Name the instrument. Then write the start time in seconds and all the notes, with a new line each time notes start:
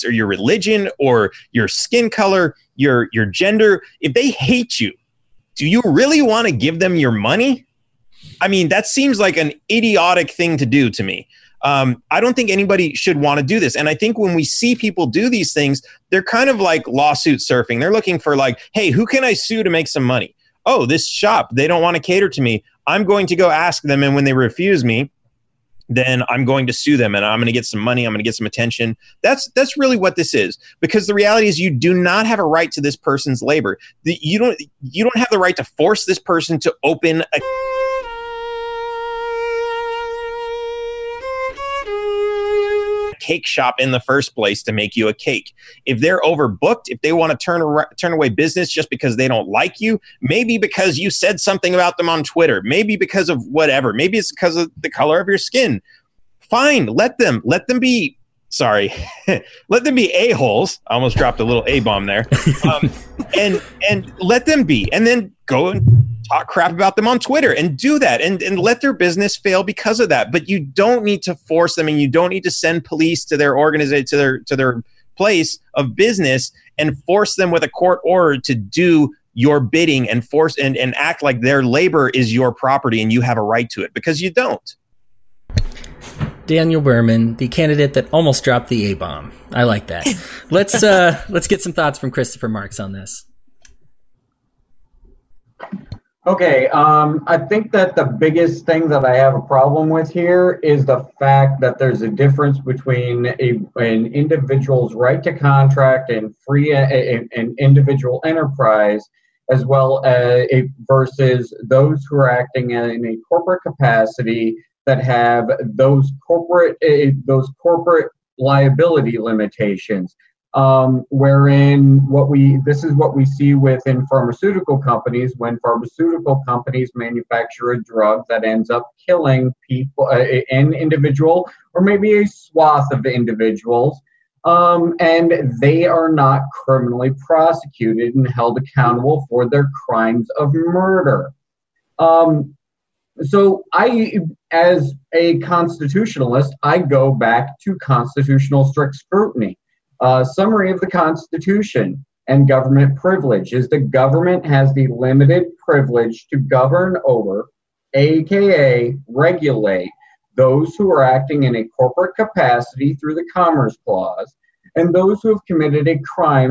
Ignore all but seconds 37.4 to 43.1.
violin
37.40 C5
38.03 A#4
41.21 C5
41.56 C#5
41.85 G#4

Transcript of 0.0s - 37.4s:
or your religion or your skin color your your gender if they hate you do you really want to give them your money? I mean that seems like an idiotic thing to do to me. Um, i don't think anybody should want to do this. And i think when we see people do these things they're kind of like lawsuit surfing. They're looking for like hey who can i sue to make some money? Oh this shop they don't want to cater to me. I'm going to go ask them. And when they refuse me then I'm going to sue them and I'm going to get some money. I'm going to get some attention. That's that's really what this is. Because the reality is, you do not have a right to this person's labor. The, you don't you don't have the right to force this person to open a